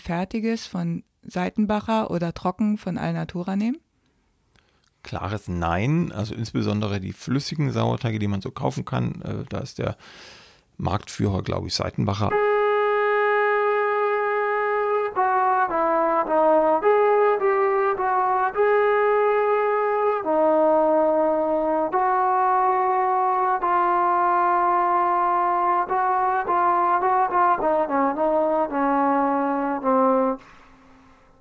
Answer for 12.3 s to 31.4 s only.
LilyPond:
\new Staff \with { instrumentName = "trombone" } { \time 4/4 \tempo 4 = 106 gis'1~ | gis'4 fis'4 e'4 dis'4 | gis'4 g'4 fis'4 gis'4~ | gis'2 dis'2~ |
dis'4 fis'2. | f'1 | fis'4 f'4 fis'8 f'8 dis'8 cis'8 | dis'4 cis'2 c'4 | }